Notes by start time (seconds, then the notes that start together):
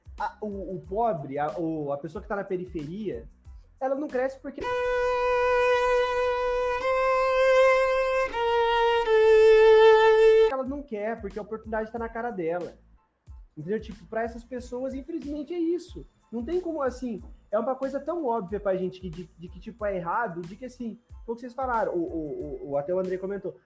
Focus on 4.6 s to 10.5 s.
4.62 B4
6.80 C5
8.32 A#4
9.05 A4